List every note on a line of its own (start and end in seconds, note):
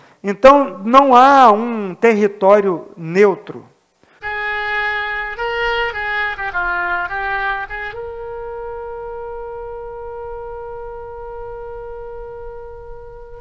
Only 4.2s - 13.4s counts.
4.22 5.37 G#4
5.37 5.93 A#4
5.93 6.36 G#4
6.37 6.51 G4
6.52 7.08 F4
7.08 7.66 G4
7.69 7.94 G#4
7.94 13.40 A#4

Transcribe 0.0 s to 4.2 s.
Então, não há um território neutro.